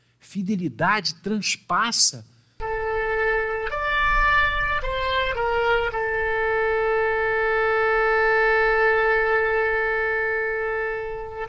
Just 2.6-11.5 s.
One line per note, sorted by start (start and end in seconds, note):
2.60 3.70 A4
3.70 4.81 D5
4.82 5.35 C5
5.35 5.90 A#4
5.92 11.47 A4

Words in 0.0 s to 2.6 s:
Fidelidade transpassa